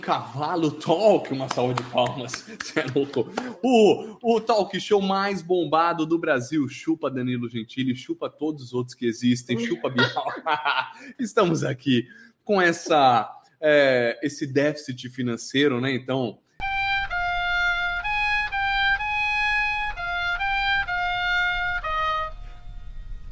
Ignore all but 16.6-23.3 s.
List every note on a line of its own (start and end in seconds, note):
16.60 17.07 G5
17.09 18.03 F5
18.03 18.50 G#5
18.51 18.99 G5
18.99 19.93 G#5
19.96 20.38 F5
20.38 20.86 G5
20.86 21.81 F5
21.82 22.30 D#5